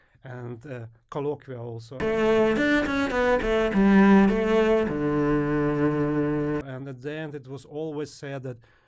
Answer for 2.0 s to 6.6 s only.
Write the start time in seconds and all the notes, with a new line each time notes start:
2.00 A3
2.56 D4
2.86 C#4
3.10 B3
3.42 A3
3.73 G3
4.29 A3
4.88 D3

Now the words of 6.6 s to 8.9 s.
And at the end, it was always said that